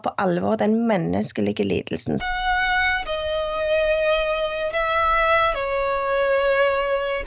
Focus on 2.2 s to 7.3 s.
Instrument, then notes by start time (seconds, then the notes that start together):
violin
2.20 F#5
3.05 D#5
4.72 E5
5.54 C#5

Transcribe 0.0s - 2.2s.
på alvor den menneskelige lidelsen